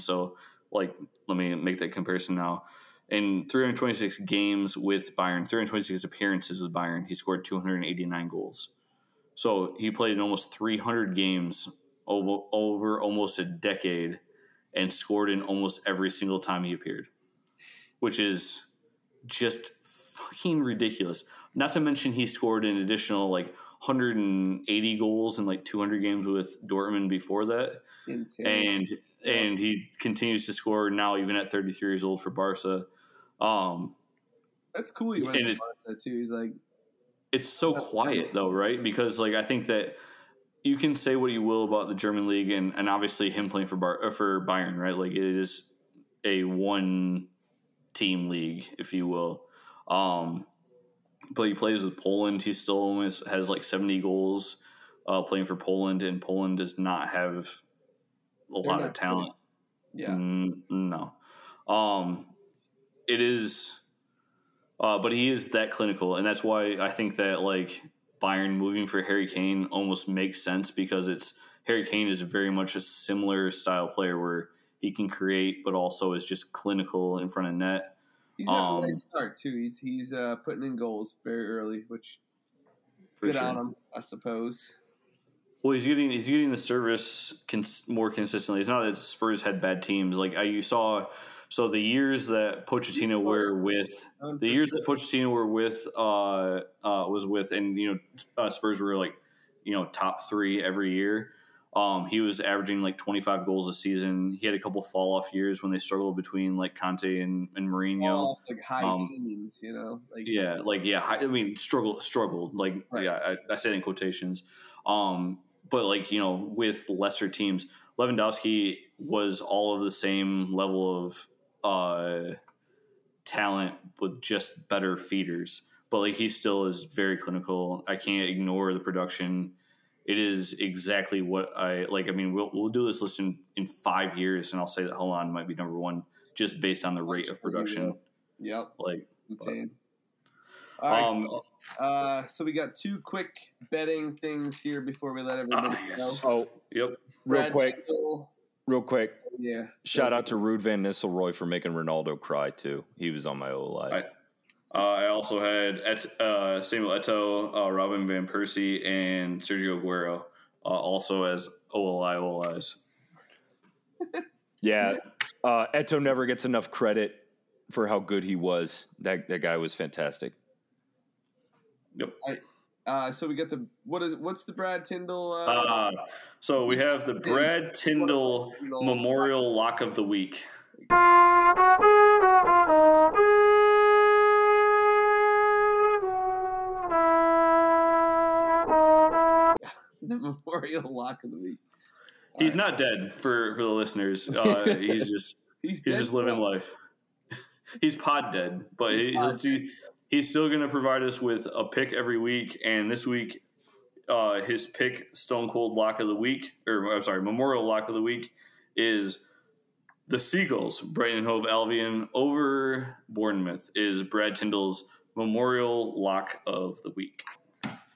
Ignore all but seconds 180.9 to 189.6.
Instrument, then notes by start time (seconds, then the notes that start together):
trombone
180.90 F4
181.56 F#4
181.81 G#4
182.21 F#4
182.46 F4
182.67 D#4
183.14 G#4
186.01 F#4
186.90 E4
188.69 D#4
189.11 E4